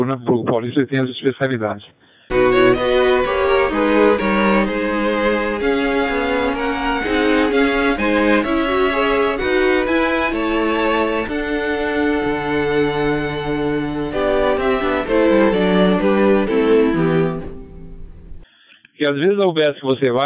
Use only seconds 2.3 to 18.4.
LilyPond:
<<
  \new Staff \with { instrumentName = "violin" } { \time 4/4 \tempo 4 = 127 b'8 cis''8 dis''4 cis''4 b'4 | cis''4 c''2 f''4~ | f''4 fis''2 f''4 | gis''4 e''2 fis''4 |
gis''4 a''2 fis''4~ | fis''1~ | fis''4 d''4 e''4 c''4 | d''4 b'4 a'4 g'4 | }
  \new Staff \with { instrumentName = "violin" } { \time 4/4 fis'4 b'4. ais'8 dis'4 | ais'4 gis'2.~ | gis'4 ais'4 gis'2 | c''4 cis''2 b'4~ |
b'4 cis''2 a'4~ | a'1~ | a'4 g'2 a'4~ | a'4 g'4 e'2 | }
  \new Staff \with { instrumentName = "viola" } { \time 4/4 dis'8 e'8 fis'4 g'4 gis'4 | dis'2. cis'4~ | cis'2 dis'4 cis'4 | dis'4 e'8 fis'8 gis'4 fis'4 |
e'2. d'4~ | d'1~ | d'2 c'8 d'8 e'4 | d'2 c'4 b4 | }
  \new Staff \with { instrumentName = "cello" } { \time 4/4 b,4 b4 ais4 gis4 | g4 gis2 cis'4 | b4 ais4 c'4 cis'4 | gis4 cis'2 dis'4 |
e'4 a2 d'4~ | d'4 d2.~ | d4 b4 c'8 b8 a8 g8 | fis4 g4 a4 e4 | }
>>